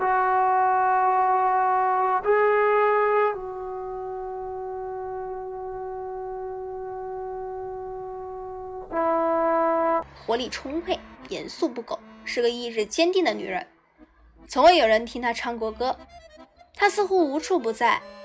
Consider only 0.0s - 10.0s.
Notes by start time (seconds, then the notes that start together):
0.00 F#4
2.24 G#4
3.34 F#4
8.91 E4